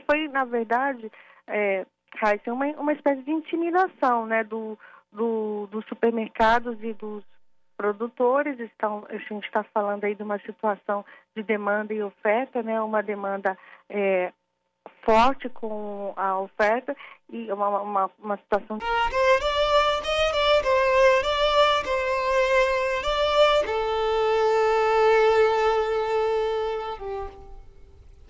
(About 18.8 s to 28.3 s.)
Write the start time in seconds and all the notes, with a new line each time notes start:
18.80 A#4
19.11 C5
19.40 D5
20.03 D#5
20.32 D5
20.63 C5
21.23 D5
21.85 C5
23.03 D5
23.66 A4
26.98 G4